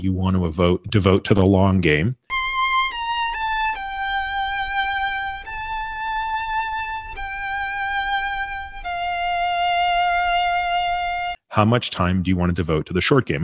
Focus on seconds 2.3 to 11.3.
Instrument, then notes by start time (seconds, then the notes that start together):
violin
2.30 C6
2.91 A#5
3.33 A5
3.75 G5
5.45 A5
7.16 G5
8.83 F5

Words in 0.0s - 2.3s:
you want to devote, devote to the long game?